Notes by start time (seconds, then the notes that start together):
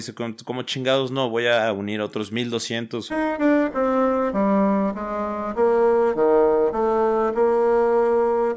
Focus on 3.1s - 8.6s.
3.10 D#4
3.38 D4
3.74 C4
4.33 G3
4.94 G#3
5.55 A#3
6.14 D#3
6.72 A3
7.34 A#3